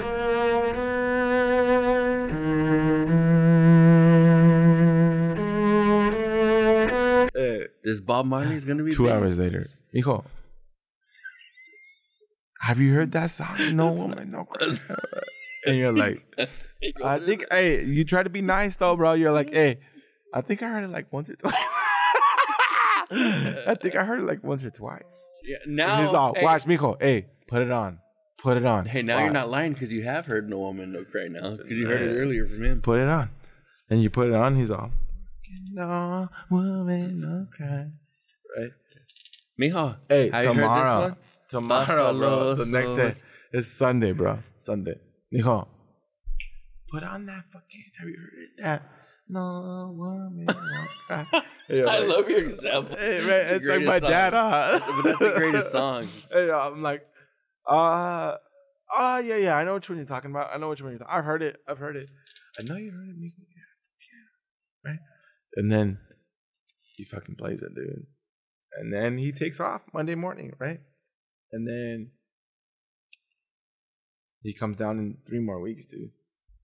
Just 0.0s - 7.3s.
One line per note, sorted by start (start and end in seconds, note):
0.00 0.74 A#3
0.74 2.28 B3
2.31 3.06 D#3
3.06 5.36 E3
5.36 6.12 G#3
6.12 6.89 A3
6.89 7.27 B3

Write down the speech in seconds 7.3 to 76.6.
Uh, This Bob Marley's gonna be two big. hours later, Miko, have you heard that song? No woman, no cry. and you're like, I think, hey, you try to be nice though, bro. You're like, hey, I think I heard it like once or twice. I think I heard it like once or twice. Yeah, now he's all, hey, watch, Miko. Hey, put it on. Put it on. Hey, now you're not lying because you have heard "No Woman, No Cry" now because you heard it earlier from him. Put it on. And you put it on, he's all, no woman, no cry. Right? Mijo, Hey, have you tomorrow. heard this one? Tomorrow, bro. The next day. It's Sunday, bro. Sunday. Mijo, put on that fucking, have you heard? That no woman, no cry. And you're I like, love your example. Hey, right, That's it's like my greatest song. dad, huh? But that's the greatest song. Hey, I'm like, uh, oh yeah, yeah. I know which one you're talking about. I know which one you're. talking I've heard it. I've heard it. I know you heard it, Miko. Yeah, right. And then he fucking plays it, dude. And then he takes off Monday morning, right? And then he comes down in three more weeks, dude.